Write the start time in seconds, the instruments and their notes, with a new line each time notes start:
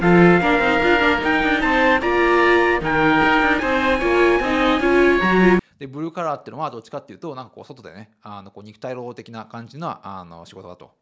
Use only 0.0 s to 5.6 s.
0.00 cello F3, viola F4, oboe A4, trumpet F5
0.41 cello A#3, viola D4, oboe A#4
0.59 cello C4, viola D#4
0.81 cello D4, viola F4
0.99 cello A#3, viola D4
1.18 viola D#4, cello D#4, trumpet G5
1.43 cello D4
1.61 cello C4, oboe C5, trumpet A5
2.01 cello A#3, viola F4, oboe D5, trumpet A#5
2.79 cello D#3, viola D#4, oboe A#4, trumpet G5
3.24 cello D#4
3.41 cello D4
3.57 cello C4, oboe C5, trumpet G#5
3.98 cello A#3, viola F4, oboe C#5
4.39 cello C4, viola D#4, oboe D#5
4.79 cello C#4, viola F4, oboe C#5
5.19 cello F#3, viola F#4, trumpet A#5
5.41 viola F4